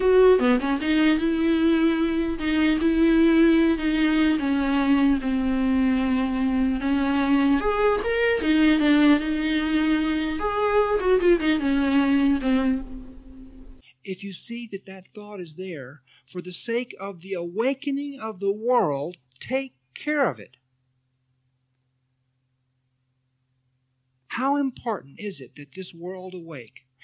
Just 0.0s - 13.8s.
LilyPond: \new Staff \with { instrumentName = "viola" } { \time 4/4 \tempo 4 = 150 fis'4 b8 cis'8 dis'4 e'4~ | e'2 dis'4 e'4~ | e'4. dis'4. cis'4~ | cis'4 c'2.~ |
c'4 cis'2 gis'4 | ais'4 dis'4 d'4 dis'4~ | dis'2 gis'4. fis'8 | f'8 dis'8 cis'2 c'4 | }